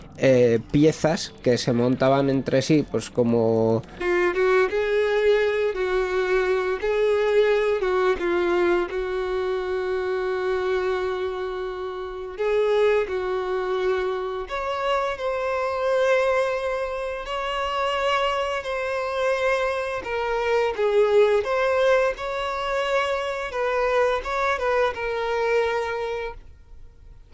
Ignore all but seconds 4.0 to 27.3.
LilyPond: \new Staff \with { instrumentName = "violin" } { \time 4/4 \tempo 4 = 86 f'8 fis'8 gis'4. fis'4. | gis'4. fis'8 f'4 fis'4~ | fis'1 | gis'4 fis'2 cis''4 |
c''2. cis''4~ | cis''4 c''2 ais'4 | gis'4 c''4 cis''2 | b'4 cis''8 b'8 ais'2 | }